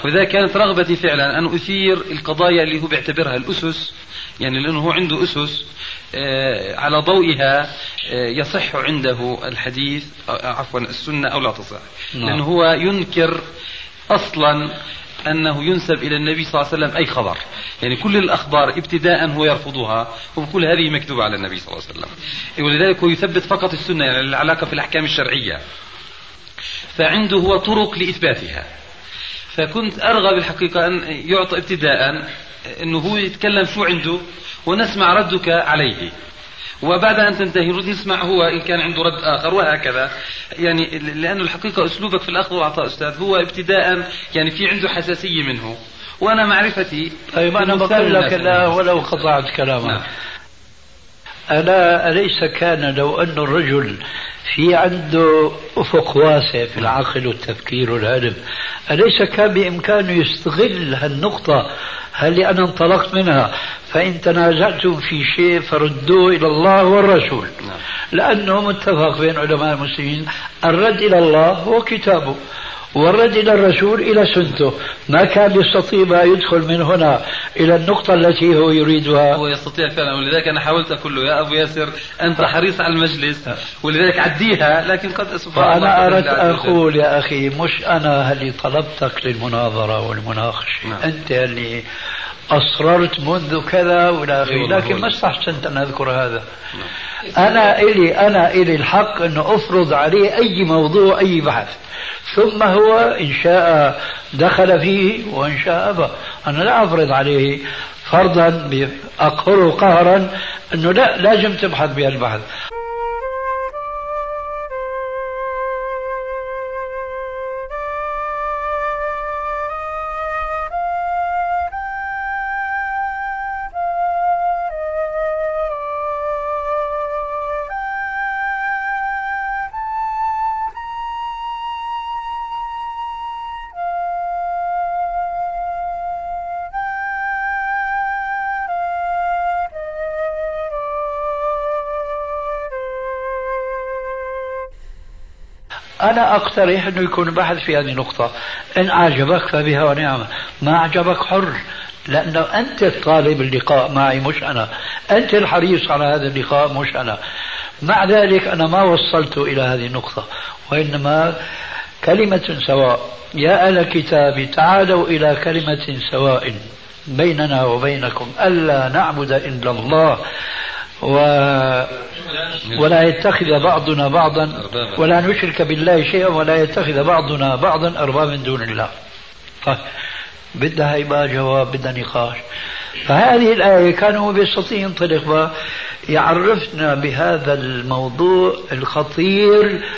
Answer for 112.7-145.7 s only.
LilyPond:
\new Staff \with { instrumentName = "flute" } { \time 4/4 \tempo 4 = 60 ais'8 c''8 d''4 c''2~ | c''4 d''2 dis''4 | f''4 g''2 f''4 | dis''4 d''2 g''4~ |
g''4 a''4 ais''2~ | ais''4 f''2. | g''2 f''4 dis''4 | d''2 c''2 | }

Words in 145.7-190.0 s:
أنا أقترح أنه يكون بحث في هذه النقطة. إن أعجبك فبها ونعمة ما أعجبك حر. لأنه أنت طالب اللقاء معي مش أنا. أنت الحريص على هذا اللقاء مش أنا. مع ذلك أنا ما وصلت إلى هذه النقطة وإنما كلمة سواء. يا أهل الكتاب تعالوا إلى كلمة سواء بيننا وبينكم. ألا نعبد إلا الله و ولا يتخذ بعضنا بعضا ولا نشرك بالله شيئا ولا يتخذ بعضنا بعضا أربابا دون الله. طيب. بدها يبقى جواب بدها نقاش فهذه الآية كان هو بيستطيع ينطلق يعرفنا بهذا الموضوع الخطير